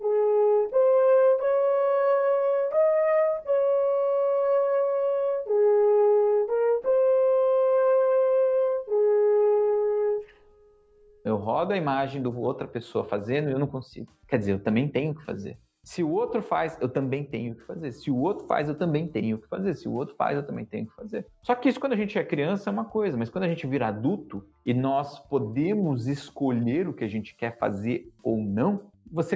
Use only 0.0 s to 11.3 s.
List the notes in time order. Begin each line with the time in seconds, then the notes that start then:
0.00 G#4
0.72 C5
1.39 C#5
2.71 D#5
3.45 C#5
5.46 G#4
6.48 A#4
6.84 C5
8.87 G#4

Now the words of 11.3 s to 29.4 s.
Eu rodo a imagem de outra pessoa fazendo e eu não consigo. Quer dizer, eu também tenho que fazer. Se o outro faz, eu também tenho que fazer. Se o outro faz, eu também tenho que fazer. Se o outro faz, eu também tenho que fazer. Só que isso quando a gente é criança é uma coisa, mas quando a gente vira adulto e nós podemos escolher o que a gente quer fazer ou não, você